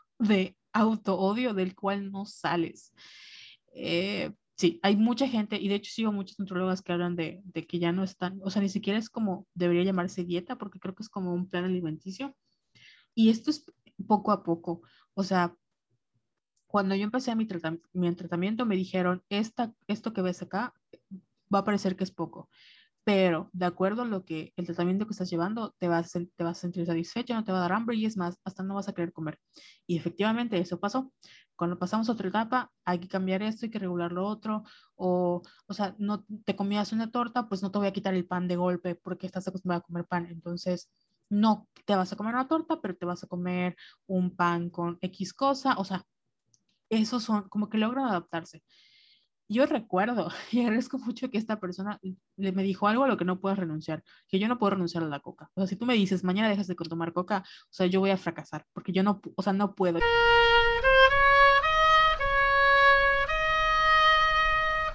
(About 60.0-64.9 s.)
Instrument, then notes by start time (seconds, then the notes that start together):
oboe
60.00 A#4
60.82 C5
61.09 C#5
61.61 D#5
62.19 C#5
63.27 D#5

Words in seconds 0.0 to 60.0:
de auto-odio del cual no sales. Eh, sí, hay mucha gente, y de hecho sigo muchas nutriólogas que hablan de, de, que ya no están, o sea, ni siquiera es como, debería llamarse dieta, porque creo que es como un plan alimenticio. Y esto es poco a poco, o sea, cuando yo empecé mi, mi tratamiento me dijeron, Esta, esto que ves acá va a parecer que es poco, pero de acuerdo a lo que el tratamiento que estás llevando, te vas, te vas a sentir satisfecho, no te va a dar hambre y es más, hasta no vas a querer comer. Y efectivamente eso pasó. Cuando pasamos a otra etapa, hay que cambiar esto, hay que regular lo otro, o, o sea, no te comías una torta, pues no te voy a quitar el pan de golpe porque estás acostumbrado a comer pan. Entonces, no te vas a comer una torta, pero te vas a comer un pan con X cosa, o sea, esos son como que logran adaptarse yo recuerdo y agradezco mucho que esta persona le me dijo algo a lo que no puedes renunciar, que yo no puedo renunciar a la coca. O sea, si tú me dices, mañana dejas de tomar coca, o sea, yo voy a fracasar, porque yo no, o sea, no puedo.